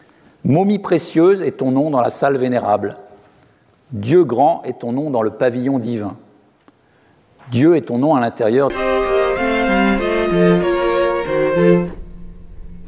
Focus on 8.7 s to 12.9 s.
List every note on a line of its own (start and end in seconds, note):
8.70 9.04 C4
8.70 9.36 G4
8.70 10.26 C5
8.70 9.36 D#5
9.05 9.36 A#3
9.36 9.67 A3
9.36 9.98 C4
9.36 9.98 F5
9.67 9.98 G3
9.98 10.29 A3
9.98 11.23 F4
9.98 10.62 D#5
10.30 10.62 F3
10.30 10.61 A4
10.61 11.24 A#3
10.61 11.54 A#4
10.61 11.25 C#5
11.25 11.55 D#3
11.25 11.54 F#4
11.25 11.87 C5
11.54 11.86 F3
11.54 11.85 F4
11.54 11.85 A4